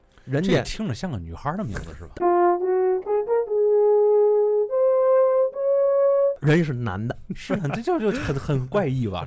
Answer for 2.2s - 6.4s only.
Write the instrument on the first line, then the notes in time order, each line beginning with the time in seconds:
horn
2.20 F4
2.60 F#4
3.05 G#4
3.27 A#4
3.46 G#4
4.69 C5
5.52 C#5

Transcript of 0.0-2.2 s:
人家听着像个女孩的名字是吧？